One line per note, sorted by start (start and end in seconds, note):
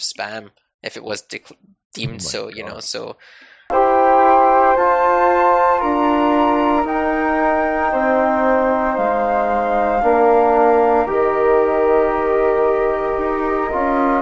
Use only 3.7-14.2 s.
3.70 4.75 E4
3.70 4.76 G4
3.70 5.80 C5
3.70 4.76 G5
4.76 5.81 F4
4.76 6.84 F4
4.76 5.80 A5
5.80 6.85 D4
5.80 7.90 A#4
5.80 6.86 A#5
6.84 10.00 D#4
6.84 7.90 D#4
6.84 8.97 G5
7.91 8.97 C4
7.91 10.02 C5
8.97 10.02 G#3
8.97 11.07 F5
10.01 11.06 A#3
10.01 11.06 D4
10.01 14.22 A#4
11.06 13.16 D#3
11.06 13.70 G4
11.06 14.22 D#5
13.17 13.69 D#4
13.71 14.22 C#4
13.71 14.22 F4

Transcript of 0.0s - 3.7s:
spam if it was de- deemed Oh my so. You know, so